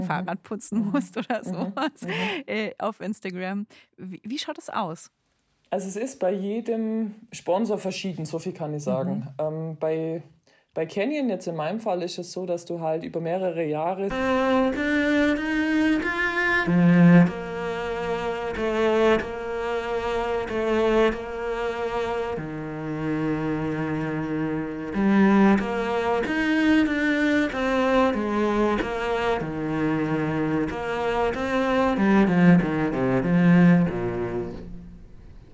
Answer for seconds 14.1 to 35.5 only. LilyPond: \new Staff \with { instrumentName = "cello" } { \time 4/4 \tempo 4 = 94 c'4 d'4 dis'4 f'4 | f4 ais2 a4 | ais2 a4 ais4~ | ais4 dis2.~ |
dis4 g4 ais4 dis'4 | d'4 c'4 gis4 ais4 | dis2 ais4 c'4 | g8 f8 dis8 c8 f4 ais,4 | }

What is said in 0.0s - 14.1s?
Fahrrad putzen mhm. musst oder mhm. sowas mhm. äh, auf Instagram. Wie, wie, schaut das aus? Also es ist bei jedem Sponsor verschieden, so viel kann ich sagen. Mhm. Ähm, bei bei Canyon jetzt in meinem Fall ist es so, dass du halt über mehrere Jahre